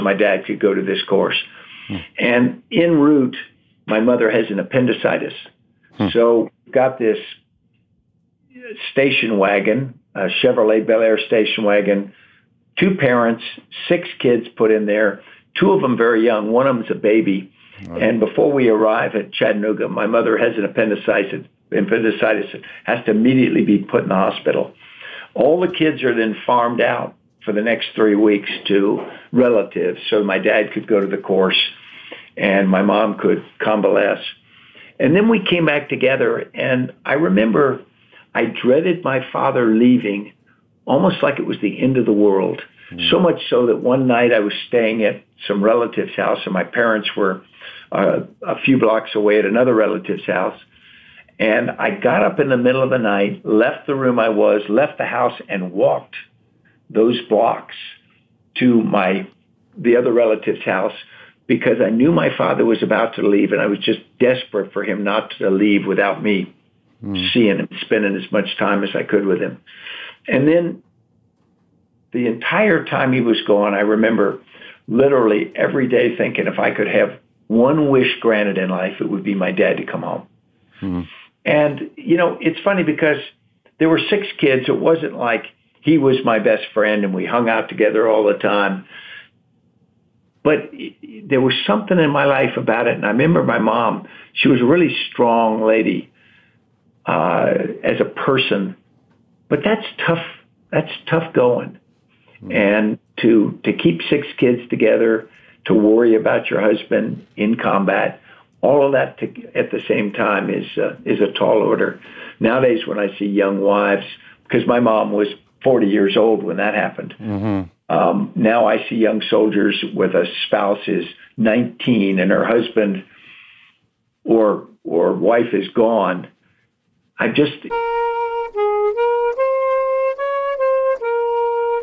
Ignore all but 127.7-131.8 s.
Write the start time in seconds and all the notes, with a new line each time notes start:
127.70 A#4
128.54 G#4
128.93 A#4
129.36 C5
130.15 C#5
130.56 C5
131.00 A#4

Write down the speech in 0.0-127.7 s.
my dad could go to this course. Hmm. And en route, my mother has an appendicitis. Hmm. So got this station wagon, a Chevrolet Bel Air station wagon, two parents, six kids put in there, two of them very young, one of them's a baby. Right. And before we arrive at Chattanooga, my mother has an appendicitis, appendicitis has to immediately be put in the hospital. All the kids are then farmed out for the next three weeks to relatives so my dad could go to the course and my mom could convalesce. And then we came back together and I remember I dreaded my father leaving almost like it was the end of the world. Mm. So much so that one night I was staying at some relative's house and my parents were uh, a few blocks away at another relative's house. And I got up in the middle of the night, left the room I was, left the house, and walked those blocks to my the other relative's house because I knew my father was about to leave, and I was just desperate for him not to leave without me mm. seeing him, spending as much time as I could with him. And then the entire time he was gone, I remember literally every day thinking if I could have one wish granted in life, it would be my dad to come home. Mm. And, you know, it's funny because there were six kids. It wasn't like he was my best friend and we hung out together all the time. But there was something in my life about it. And I remember my mom, she was a really strong lady uh, as a person. But that's tough. That's tough going. Mm-hmm. And to, to keep six kids together, to worry about your husband in combat, all of that to, at the same time is uh, is a tall order. Nowadays, when I see young wives, because my mom was 40 years old when that happened. Mm-hmm. Um, now I see young soldiers with a spouse is 19 and her husband or or wife is gone. I just,